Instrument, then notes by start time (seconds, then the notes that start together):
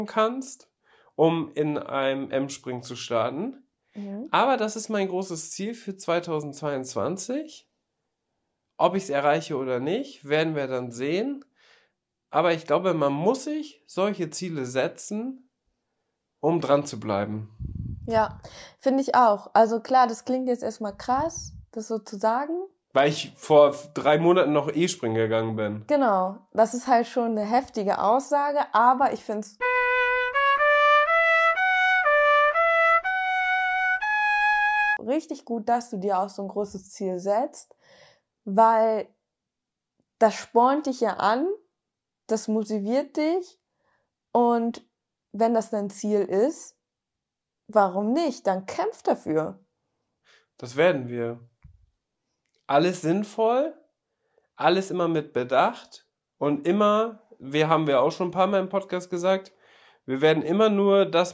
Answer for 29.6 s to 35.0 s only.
trumpet
29.60 B4
30.33 C#5
30.58 D5
31.06 E5
31.55 F#5
32.04 D5
32.53 E5
33.03 F#5
34.00 G#5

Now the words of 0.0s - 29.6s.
kannst, um in einem M-Spring zu starten. Mhm. Aber das ist mein großes Ziel für 2022. Ob ich es erreiche oder nicht, werden wir dann sehen. Aber ich glaube, man muss sich solche Ziele setzen, um dran zu bleiben. Ja, finde ich auch. Also klar, das klingt jetzt erstmal krass, das so zu sagen. Weil ich vor drei Monaten noch E-Springen gegangen bin. Genau. Das ist halt schon eine heftige Aussage, aber ich finde es